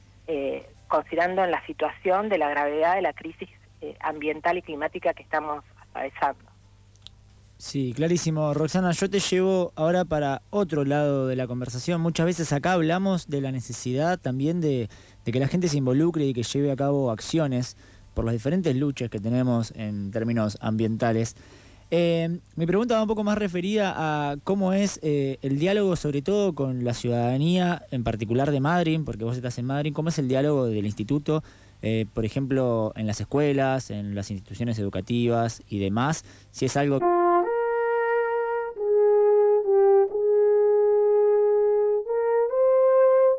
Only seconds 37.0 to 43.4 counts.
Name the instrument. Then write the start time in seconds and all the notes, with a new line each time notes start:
horn
37.00 F4
37.43 A#4
38.76 G#4
39.64 G4
40.10 G#4
42.05 A#4
42.49 C5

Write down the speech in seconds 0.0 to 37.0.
eh, considerando en la situación de la gravedad de la crisis ambiental y climática que estamos atravesando. Sí, clarísimo. Roxana, yo te llevo ahora para otro lado de la conversación. Muchas veces acá hablamos de la necesidad también de, que la gente se involucre y que lleve a cabo acciones por las diferentes luchas que tenemos en términos ambientales. Eh, mi pregunta va un poco más referida a cómo es eh, el diálogo, sobre todo con la ciudadanía, en particular de Madrid, porque vos estás en Madrid, cómo es el diálogo del instituto, eh, por ejemplo, en las escuelas, en las instituciones educativas y demás, si es algo